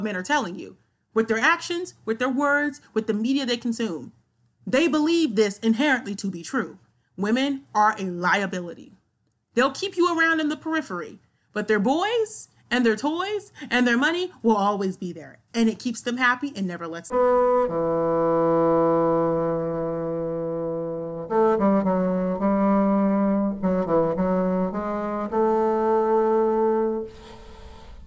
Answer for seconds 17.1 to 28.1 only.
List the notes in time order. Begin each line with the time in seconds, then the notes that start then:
17.10 B3
17.68 E3
21.29 A3
21.58 G3
21.83 F#3
22.38 G3
23.62 F#3
23.86 E3
24.15 F#3
24.71 G#3
25.30 A3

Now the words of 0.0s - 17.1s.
men are telling you with their actions, with their words, with the media they consume. They believe this inherently to be true. Women are a liability. They'll keep you around in the periphery, but their boys and their toys and their money will always be there. And it keeps them happy and never lets